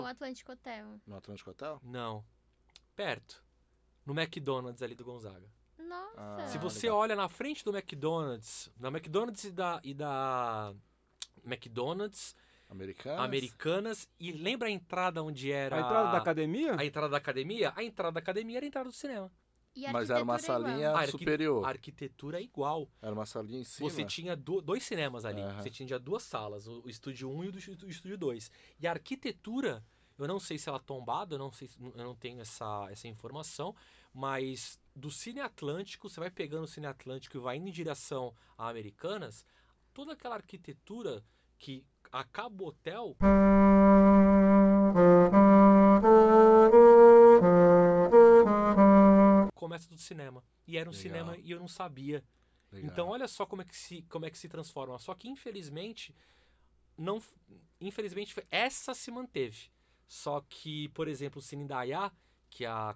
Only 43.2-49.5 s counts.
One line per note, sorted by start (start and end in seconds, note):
43.21 44.93 G3
44.93 45.28 F3
45.31 46.01 G3
46.01 46.70 A3
46.70 47.40 A#3
47.40 48.09 F3
48.10 48.43 A#3
48.43 48.75 G#3
48.75 49.45 G3